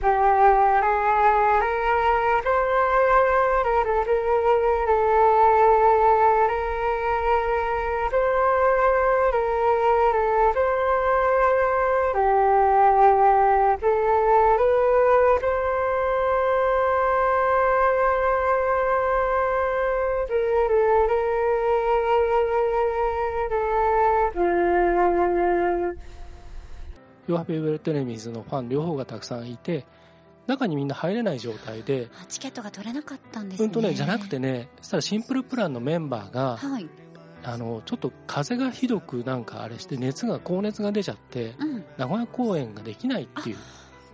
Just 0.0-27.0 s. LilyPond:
\new Staff \with { instrumentName = "flute" } { \time 4/4 \tempo 4 = 74 g'4 gis'4 ais'4 c''4~ | c''8 ais'16 a'16 ais'4 a'2 | ais'2 c''4. ais'8~ | ais'8 a'8 c''2 g'4~ |
g'4 a'4 b'4 c''4~ | c''1~ | c''4 ais'8 a'8 ais'2~ | ais'4 a'4 f'2 | }